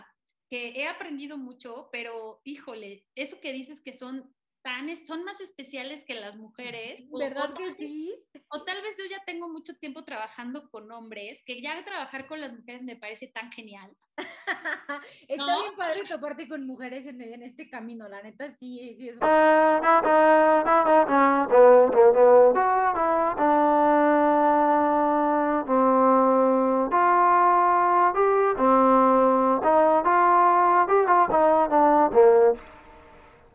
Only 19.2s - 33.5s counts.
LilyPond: \new Staff \with { instrumentName = "trombone" } { \time 4/4 \tempo 4 = 144 dis'4. e'8 dis'4. e'8 | dis'8 cis'4 b4 ais8 b4 | fis'4 e'4 d'2~ | d'2.~ d'8 c'8~ |
c'2~ c'8 f'4.~ | f'4. g'4 c'4.~ | c'4 dis'4 f'2 | g'8 f'8 dis'4 d'4 ais4 | }